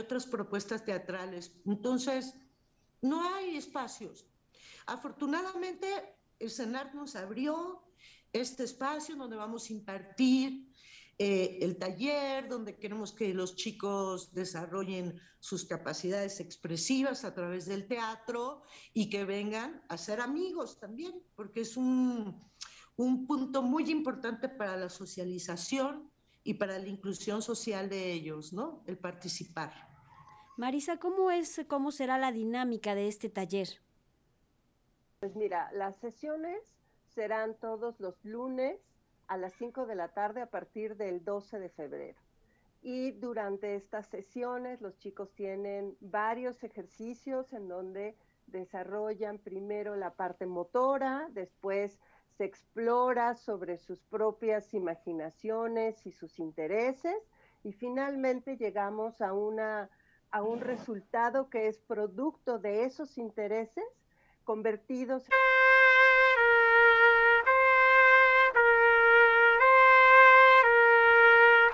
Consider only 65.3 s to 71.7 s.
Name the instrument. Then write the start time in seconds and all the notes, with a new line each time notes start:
trumpet
65.31 C5
66.36 A#4
67.45 C5
68.54 A#4
69.59 C5
70.63 A#4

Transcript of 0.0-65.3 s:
otras propuestas teatrales. Entonces, no hay espacios. Afortunadamente, el CENAR nos abrió este espacio donde vamos a impartir eh, el taller, donde queremos que los chicos desarrollen sus capacidades expresivas a través del teatro y que vengan a ser amigos también, porque es un, un punto muy importante para la socialización y para la inclusión social de ellos, ¿no? El participar. Marisa, ¿cómo es, cómo será la dinámica de este taller? Pues mira, las sesiones serán todos los lunes a las 5 de la tarde a partir del 12 de febrero. Y durante estas sesiones los chicos tienen varios ejercicios en donde desarrollan primero la parte motora, después se explora sobre sus propias imaginaciones y sus intereses y finalmente llegamos a, una, a un resultado que es producto de esos intereses convertidos